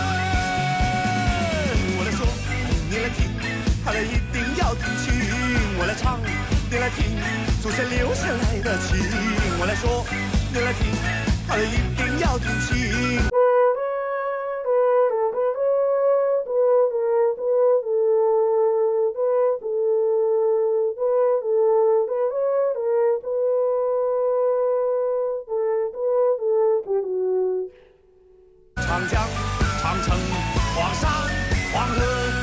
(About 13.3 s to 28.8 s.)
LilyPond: \new Staff \with { instrumentName = "horn" } { \time 4/4 \tempo 4 = 133 b'4 cis''2 b'4 | a'8 b'8 cis''2 b'4 | ais'4 b'4 a'2~ | a'4 b'4 a'2~ |
a'4 b'4 a'4. b'8 | cis''4 ais'4 b'2~ | b'2. a'4 | b'4 a'4 g'8 fis'4. | }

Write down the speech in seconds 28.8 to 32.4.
长江、长城、黄山、黄河，